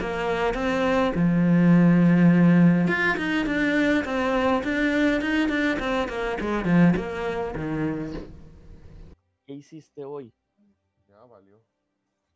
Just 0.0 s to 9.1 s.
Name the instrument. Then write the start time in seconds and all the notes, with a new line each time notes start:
cello
0.00 A#3
0.54 C4
1.14 F3
2.87 F4
3.17 D#4
3.46 D4
4.04 C4
4.63 D4
5.21 D#4
5.48 D4
5.79 C4
6.08 A#3
6.40 G#3
6.64 F3
6.96 A#3
7.55 D#3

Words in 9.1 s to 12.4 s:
¿qué hiciste hoy? Ya valió.